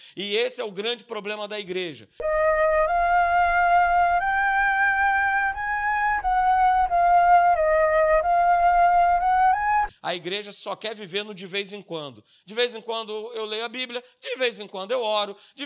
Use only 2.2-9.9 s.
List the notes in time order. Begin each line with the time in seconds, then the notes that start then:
2.20 D#5
2.87 F5
4.19 G5
5.53 G#5
6.21 F#5
6.89 F5
7.55 D#5
8.22 F5
9.19 F#5
9.52 G#5